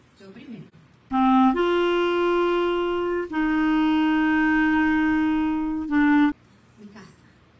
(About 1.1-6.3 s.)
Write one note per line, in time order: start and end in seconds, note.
1.11 1.54 C4
1.54 3.28 F4
3.30 5.88 D#4
5.88 6.32 D4